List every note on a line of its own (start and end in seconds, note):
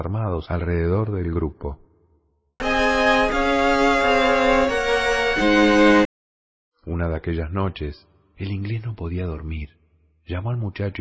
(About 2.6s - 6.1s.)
2.60 3.29 C4
2.60 4.68 G#4
2.60 3.30 D#5
2.60 3.31 G#5
3.31 4.01 C#4
3.31 5.38 C#5
3.31 4.69 F5
4.02 4.68 C4
4.68 5.37 A#3
4.68 5.37 A#4
4.68 6.05 F#5
5.37 6.05 G#3
5.37 6.05 D#4
5.37 6.05 C5